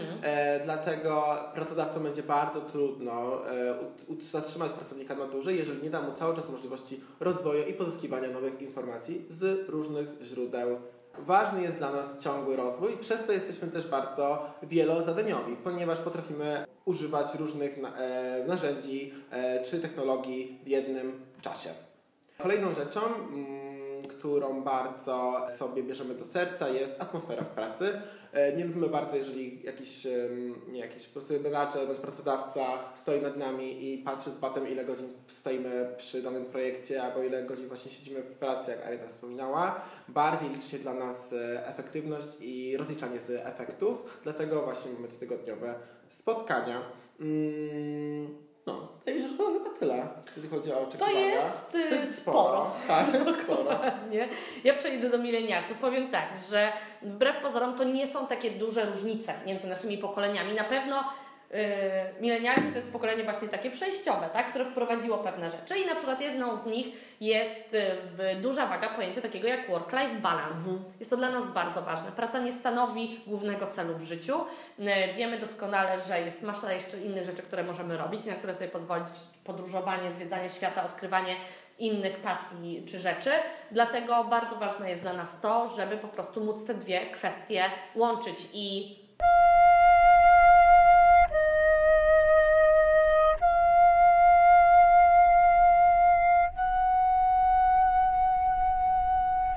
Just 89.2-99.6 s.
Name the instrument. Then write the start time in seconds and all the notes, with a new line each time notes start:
flute
89.20 F5
91.30 D#5
93.40 F5
96.49 F#5